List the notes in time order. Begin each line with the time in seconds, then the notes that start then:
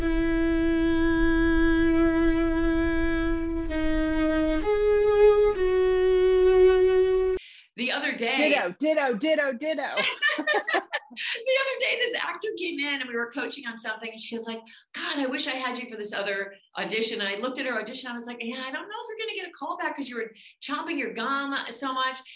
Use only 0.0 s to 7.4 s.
0.00 E4
3.69 D#4
4.62 G#4
5.55 F#4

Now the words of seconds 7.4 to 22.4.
The other day ditto ditto ditto ditto. The other day this actor came in and we were coaching on something and she was like god i wish i had you for this other audition. And i looked at her audition. I was like yeah i don't know if you're going to get a call back because you were chomping your gum so much.